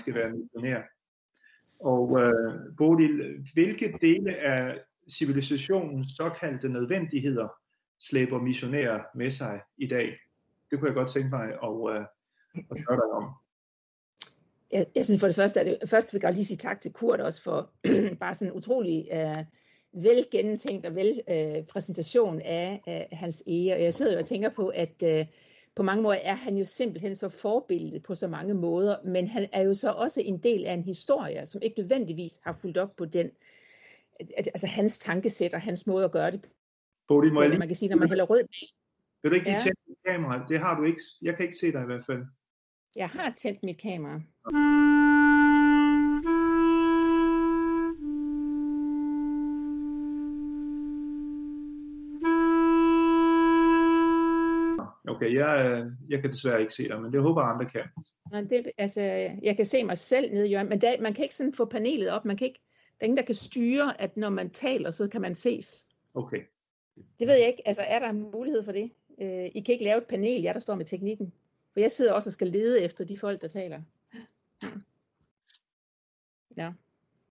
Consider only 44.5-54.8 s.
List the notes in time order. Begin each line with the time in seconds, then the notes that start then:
44.50 D4
46.22 E4
47.93 D4
52.21 E4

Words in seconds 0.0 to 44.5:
skal være missionær. Og øh, Bodil, hvilke dele af civilisationens såkaldte nødvendigheder slæber missionærer med sig i dag? Det kunne jeg godt tænke mig at, øh, at spørge dig om jeg, jeg synes for det første, at det, først vil jeg lige sige tak til Kurt også for bare sådan en utrolig uh, vel gennemtænkt og vel uh, præsentation af uh, hans ære. Og jeg sidder jo og tænker på, at uh, på mange måder er han jo simpelthen så forbillede på så mange måder, men han er jo så også en del af en historie, som ikke nødvendigvis har fulgt op på den, altså hans tankesæt og hans måde at gøre det Bodil, må jeg lige... Man kan sige, når man hælder rød Vil du ikke lige ja. tænde kamera? Det har du ikke. Jeg kan ikke se dig i hvert fald. Jeg har tændt mit kamera.